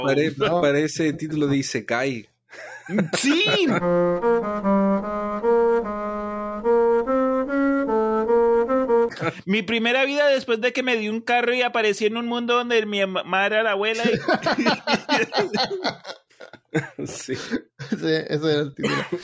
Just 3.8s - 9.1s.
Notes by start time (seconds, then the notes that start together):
3.80 F3
4.20 A#3
4.41 G#3
4.62 G3
5.01 G#3
5.41 A#3
5.82 G#3
6.62 A#3
7.05 C4
7.46 C#4
7.86 A3
8.25 A#3
8.66 C4
8.87 A#3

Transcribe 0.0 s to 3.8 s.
Pare- No. Parece título de Isekai. Sí,